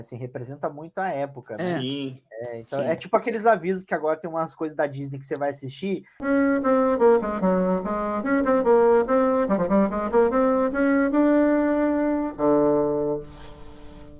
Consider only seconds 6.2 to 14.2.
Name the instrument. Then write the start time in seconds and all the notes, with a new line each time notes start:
bassoon
6.20 C#4
6.62 C4
6.98 A#3
7.21 G#3
7.40 F#3
7.84 G#3
8.23 C#4
8.44 C4
8.64 A#3
9.07 C4
9.48 G3
9.57 F3
9.68 G3
9.89 G#3
10.11 A#3
10.30 C4
10.72 C#4
11.11 D4
12.37 D3